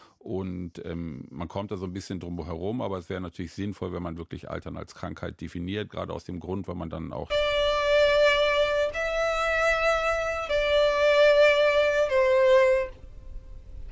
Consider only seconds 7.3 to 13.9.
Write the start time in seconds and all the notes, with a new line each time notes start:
7.30 D5
8.94 E5
10.49 D5
12.09 C5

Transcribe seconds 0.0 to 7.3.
Und ähm, man kommt da so ein bisschen drum herum, aber es wäre natürlich sinnvoll, wenn man wirklich Altern als Krankheit definiert, gerade aus dem Grund, weil man dann auch